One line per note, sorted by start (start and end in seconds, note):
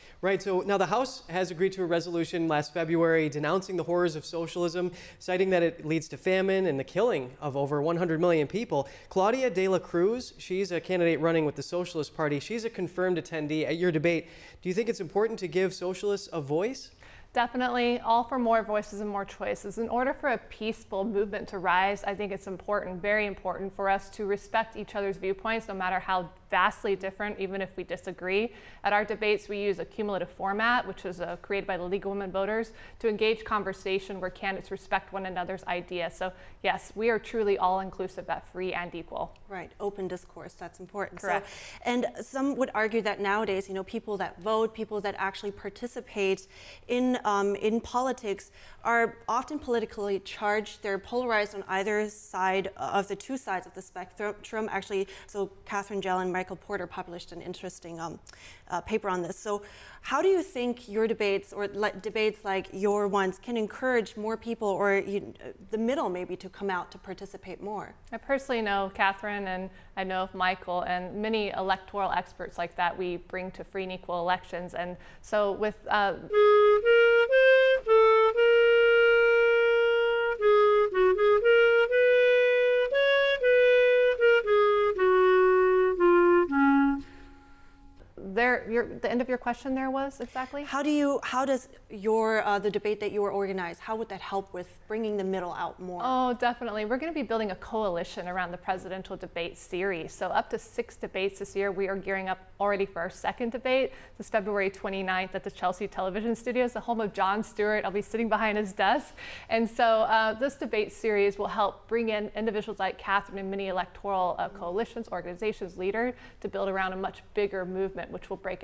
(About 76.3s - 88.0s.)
76.30 76.81 G#4
76.81 77.28 A#4
77.28 77.79 C5
77.86 78.34 A4
78.34 80.37 A#4
80.38 80.89 G#4
80.91 81.15 F#4
81.15 81.40 G#4
81.41 81.89 A#4
81.89 82.90 B4
82.91 83.40 C#5
83.40 84.17 B4
84.18 84.43 A#4
84.44 84.94 G#4
84.95 85.96 F#4
85.96 86.46 F4
86.46 86.97 C#4